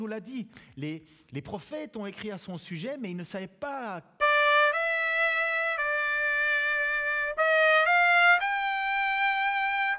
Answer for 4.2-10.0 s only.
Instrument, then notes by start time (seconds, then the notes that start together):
trumpet
4.20 D5
4.73 E5
5.77 D5
7.37 D#5
7.86 F5
8.40 G5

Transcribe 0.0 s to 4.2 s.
nous l'a dit, les, prophètes ont écrit à son sujet, mais ils ne savaient pas